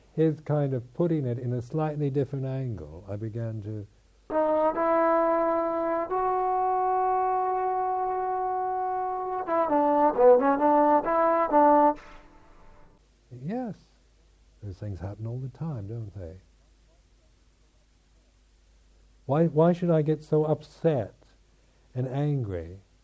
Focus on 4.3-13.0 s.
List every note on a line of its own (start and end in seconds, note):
4.30 4.74 D#4
4.74 6.09 E4
6.09 9.46 F#4
9.46 9.68 E4
9.68 10.13 D4
10.16 10.38 B3
10.38 10.58 C#4
10.58 11.03 D4
11.04 11.50 E4
11.50 11.95 D4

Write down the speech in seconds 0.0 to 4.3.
his kind of putting it in a slightly different angle, I began to,